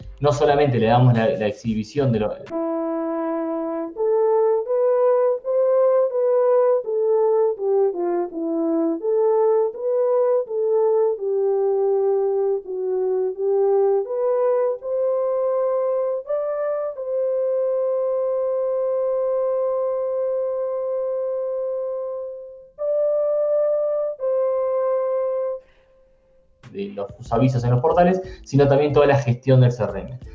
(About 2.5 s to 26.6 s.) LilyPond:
\new Staff \with { instrumentName = "horn" } { \time 4/4 \tempo 4 = 83 e'2 a'4 b'4 | c''4 b'4 a'4 g'8 f'8 | e'4 a'4 b'4 a'4 | g'2 fis'4 g'4 |
b'4 c''2 d''4 | c''1~ | c''1 | d''2 c''2 | }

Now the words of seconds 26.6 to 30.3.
los avisos en los portales, sino también toda la gestión del CRM.